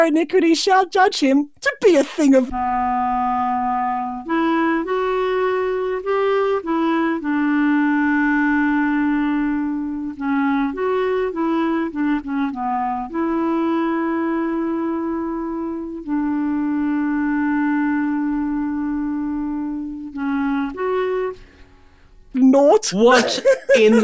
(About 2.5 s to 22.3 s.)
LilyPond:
\new Staff \with { instrumentName = "clarinet" } { \time 4/4 \tempo 4 = 102 b2. e'4 | fis'2 g'4 e'4 | d'1~ | d'4 cis'4 fis'4 e'4 |
d'8 cis'8 b4 e'2~ | e'2. d'4~ | d'1~ | d'2 cis'4 fis'4 | }